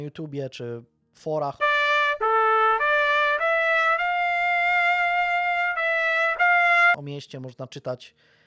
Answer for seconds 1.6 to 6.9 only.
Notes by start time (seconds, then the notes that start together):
1.60 D5
2.20 A4
2.79 D5
3.39 E5
3.98 F5
5.76 E5
6.38 F5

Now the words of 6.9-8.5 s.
o mieście można czytać